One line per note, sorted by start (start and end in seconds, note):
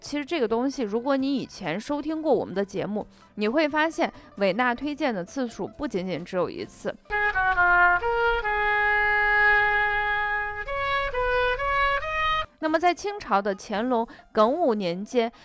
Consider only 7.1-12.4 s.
7.10 7.32 G#4
7.34 7.55 F#4
7.55 7.99 F4
8.01 8.42 A#4
8.42 10.66 G#4
10.66 11.11 C#5
11.12 11.57 B4
11.57 12.00 C#5
12.00 12.45 D#5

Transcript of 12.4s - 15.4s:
那么，在清朝的乾隆庚午年间，